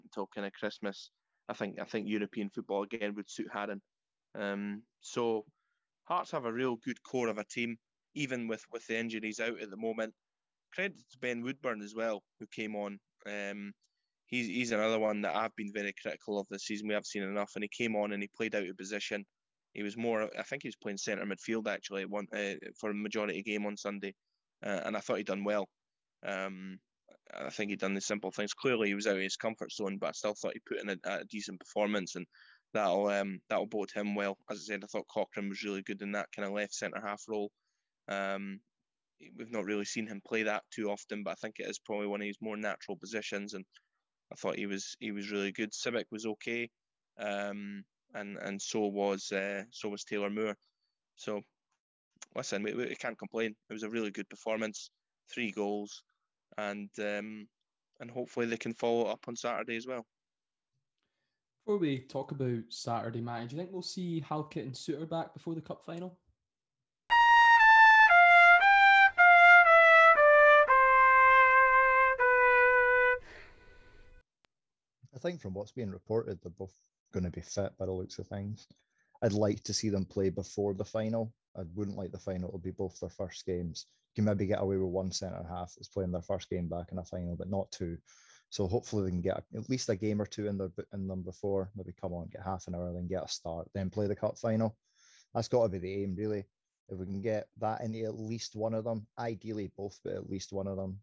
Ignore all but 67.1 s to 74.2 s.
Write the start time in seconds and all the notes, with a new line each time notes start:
67.10 A#5
67.59 A5
68.09 F5
68.60 G5
69.17 F5
69.64 E5
70.16 D5
70.68 C5
72.18 B4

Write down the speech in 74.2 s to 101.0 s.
I think from what's being reported, they're both going to be fit by the looks of things. I'd like to see them play before the final. I wouldn't like the final to be both their first games. You can maybe get away with one centre half that's playing their first game back in a final, but not two. So hopefully they can get at least a game or two in their in them before. Maybe come on, get half an hour, then get a start, then play the cup final. That's got to be the aim, really. If we can get that into at least one of them, ideally both, but at least one of them,